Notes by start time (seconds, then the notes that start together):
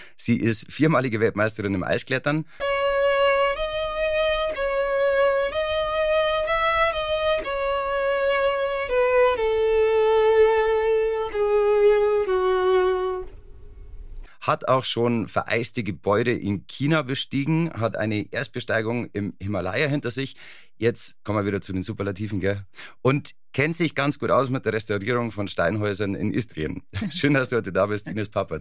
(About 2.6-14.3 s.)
2.60 C#5
3.55 D#5
4.55 C#5
5.51 D#5
6.46 E5
6.92 D#5
7.44 C#5
8.89 B4
9.36 A4
11.32 G#4
12.26 F#4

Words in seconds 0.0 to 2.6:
Sie ist viermalige Weltmeisterin im Eisklettern,